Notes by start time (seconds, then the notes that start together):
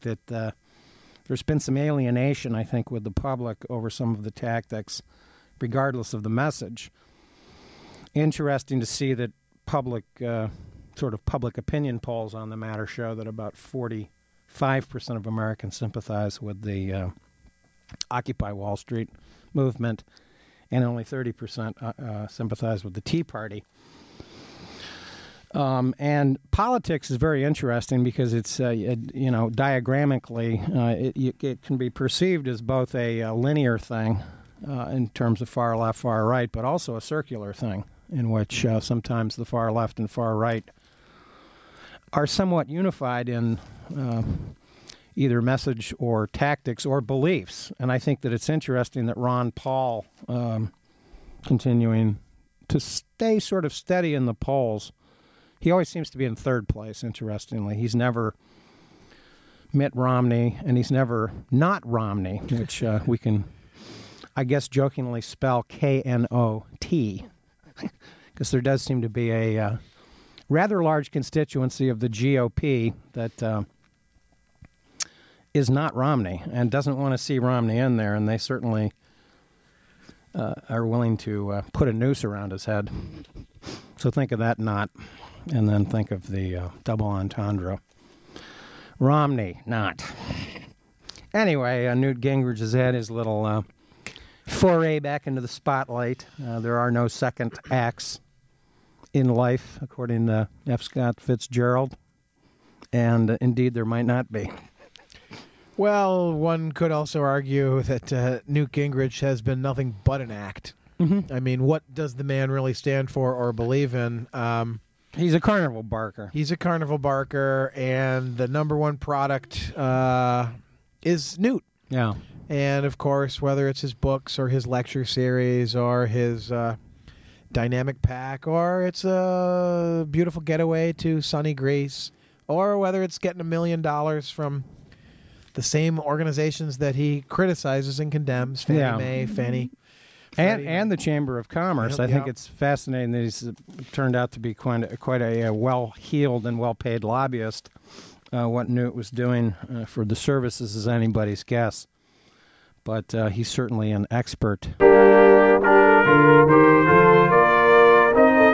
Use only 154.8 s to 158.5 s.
154.80 G3 A#3 D4 G4
155.63 D4 G4 A#4
155.83 A4
156.05 D3 F4 A#4
156.45 D#3 G4 C5
156.86 F3 F4 A4
157.27 A#3 A#4 D5
158.14 C4 D#4 D#5
158.36 A4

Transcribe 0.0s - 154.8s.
that. Uh, there's been some alienation, I think, with the public over some of the tactics, regardless of the message. Interesting to see that public, uh, sort of public opinion polls on the matter show that about 45% of Americans sympathize with the uh, Occupy Wall Street movement, and only 30% uh, uh, sympathize with the Tea Party. Um, and politics is very interesting because it's, uh, it, you know, diagrammically, uh, it, it can be perceived as both a, uh linear thing uh, in terms of far left, far right, but also a circular thing in which uh, sometimes the far left and far right are somewhat unified in either message or tactics or beliefs. And I think that it's interesting that Ron Paul, um, continuing to stay sort of steady in the polls, he always seems to be in third place, interestingly. He's never Mitt Romney, and he's never not Romney, which uh, we can, I guess, jokingly spell K N O T, because there does seem to be a uh, rather large constituency of the GOP that uh, is not Romney and doesn't want to see Romney in there, and they certainly uh, are willing to uh, put a noose around his head. So think of that knot, and then think of the uh, double entendre. Romney, not. Anyway, uh, Newt Gingrich has had his little uh, foray back into the spotlight. Uh, there are no second acts in life, according to F. Scott Fitzgerald. And indeed, there might not be. Well, one could also argue that uh, Newt Gingrich has been nothing but an act. Mm-hmm. I mean, what does the man really stand for or believe in? Um, He's a carnival barker. he's a carnival barker, and the number one product uh, is Newt. Yeah. And of course, whether it's his books or his lecture series or his uh, dynamic pack, or it's a beautiful getaway to sunny Greece, or whether it's getting a million dollars from the same organizations that he criticizes and condemns, Fannie Yeah. Mae, Fannie, and Freddie. and the Chamber of Commerce. Yep, I think yep. it's fascinating that he's uh, turned out to be quite a, quite a, uh well-heeled and well-paid lobbyist. Uh, what Newt was doing uh, for the services is anybody's guess, but uh, he's certainly an expert